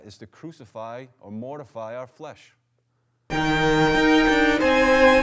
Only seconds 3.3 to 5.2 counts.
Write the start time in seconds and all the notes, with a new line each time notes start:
3.30 D#3 D#4 A#4 G5
3.94 D#4
4.29 D4
4.58 C4 C5 G#5